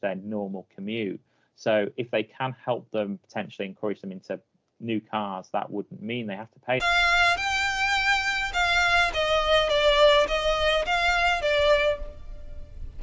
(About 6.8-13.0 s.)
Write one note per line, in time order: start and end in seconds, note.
6.80 7.36 F5
7.36 8.52 G5
8.53 9.11 F5
9.13 9.69 D#5
9.69 10.27 D5
10.27 10.85 D#5
10.85 11.41 F5
11.41 11.99 D5